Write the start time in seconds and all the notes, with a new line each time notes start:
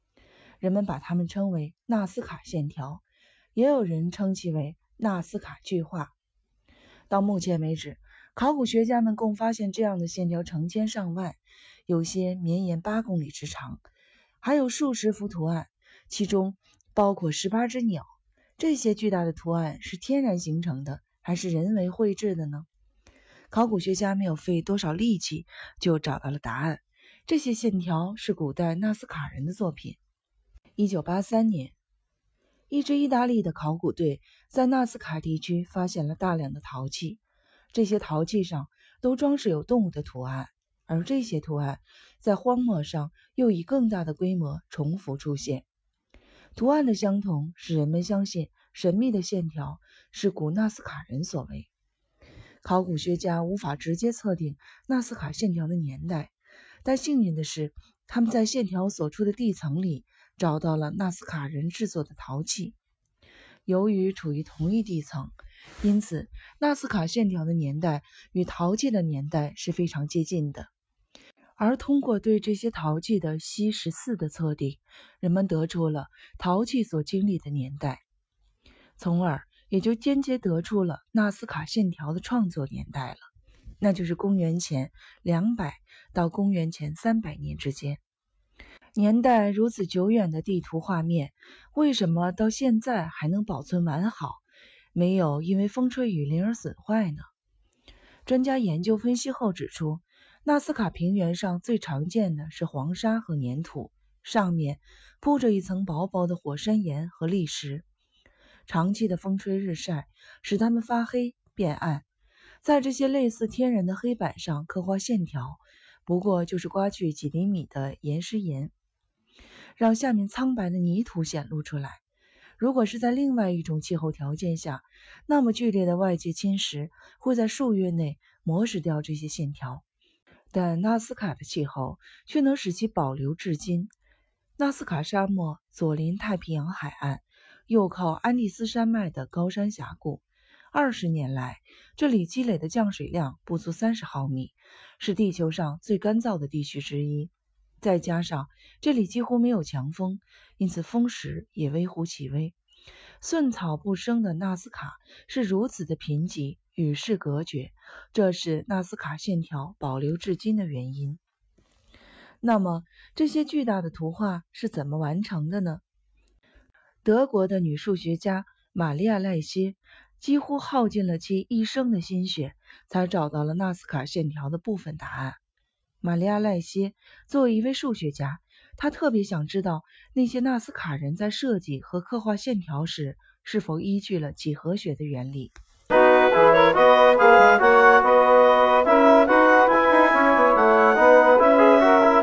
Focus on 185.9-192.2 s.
185.90 B3 D#4 F#4 B4
186.32 E3 E4 G#4
186.52 A#4 C#5
186.73 B3 F#4 B4 D#5
187.18 A#3 G#4 F5
187.38 G#3
187.58 A#3 F#4 C#5 F#5
188.02 B3 B4 D#5
188.84 C#4 E4 A#4 E5
189.26 D#4 F#4 B4 F#5
189.66 E4 G#5
189.73 E4
189.91 D#4
190.12 C#4 C#5
190.35 B3
190.55 A3 F#5
190.95 B3 D#4 B4
191.39 C#4 E4 E5
191.58 G#4
191.80 F#4 A#4
192.03 E4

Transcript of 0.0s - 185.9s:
人们把它们称为纳斯卡线条，也有人称其为纳斯卡巨画。到目前为止，考古学家们共发现这样的线条成千上万，有些绵延八公里之长，还有数十幅图案，其中包括十八只鸟。这些巨大的图案是天然形成的，还是人为绘制的呢？考古学家没有费多少力气就找到了答案。这些线条是古代纳斯卡人的作品。一九八三年，一支意大利的考古队在纳斯卡地区发现了大量的陶器，这些陶器上都装饰有动物的图案，而这些图案在荒漠上又以更大的规模重复出现。图案的相同使人们相信神秘的线条是古纳斯卡人所为。考古学家无法直接测定纳斯卡线条的年代，但幸运的是，他们在线条所处的地层里找到了纳斯卡人制作的陶器。由于处于同一地层，因此纳斯卡线条的年代与陶器的年代是非常接近的。而通过对这些陶器的锡十四的测定，人们得出了陶器所经历的年代，从而也就间接得出了纳斯卡线条的创作年代了，那就是公元前两百到公元前三百年之间。年代如此久远的地图画面，为什么到现在还能保存完好，没有因为风吹雨淋而损坏呢？专家研究分析后指出。纳斯卡平原上最常见的是黄沙和粘土，上面铺着一层薄薄的火山岩和砾石。长期的风吹日晒使它们发黑变暗，在这些类似天然的黑板上刻画线条，不过就是刮去几厘米的岩石岩，让下面苍白的泥土显露出来。如果是在另外一种气候条件下，那么剧烈的外界侵蚀会在数月内磨蚀掉这些线条。但纳斯卡的气候却能使其保留至今。纳斯卡沙漠左临太平洋海岸，右靠安第斯山脉的高山峡谷。二十年来，这里积累的降水量不足三十毫米，是地球上最干燥的地区之一。再加上这里几乎没有强风，因此风蚀也微乎其微。寸草不生的纳斯卡是如此的贫瘠。与世隔绝，这是纳斯卡线条保留至今的原因。那么，这些巨大的图画是怎么完成的呢？德国的女数学家玛利亚·赖歇几乎耗尽了其一生的心血，才找到了纳斯卡线条的部分答案。玛利亚·赖歇作为一位数学家，她特别想知道那些纳斯卡人在设计和刻画线条时是否依据了几何学的原理。